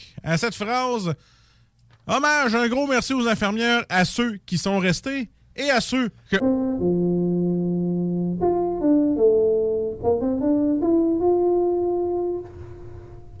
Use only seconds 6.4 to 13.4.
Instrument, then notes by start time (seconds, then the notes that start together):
tuba
6.40 C4
6.79 F3
8.41 F4
8.80 D4
9.16 A3
10.03 A#3
10.20 C4
10.40 D4
10.81 E4
11.20 F4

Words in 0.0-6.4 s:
à cette phrase Hommage, un gros merci aux infirmières, à ceux qui sont restés et à ceux que